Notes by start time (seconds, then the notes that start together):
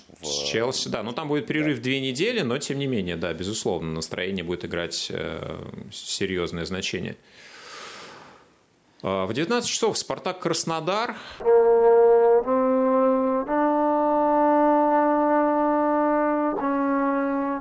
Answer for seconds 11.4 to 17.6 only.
11.40 A#3
12.43 C4
13.46 D4
16.59 C#4